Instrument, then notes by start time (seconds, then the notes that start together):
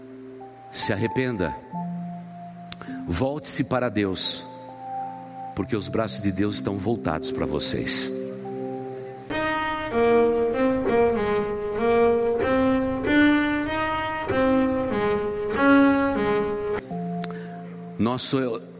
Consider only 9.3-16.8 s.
double bass
9.30 D#4
9.91 A#3
10.53 C4
10.88 A#3
11.16 G#3
11.78 A#3
12.42 C4
13.06 D4
13.66 D#4
14.30 C4
14.90 G#3
15.56 C#4
16.15 G#3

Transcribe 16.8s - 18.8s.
Nosso,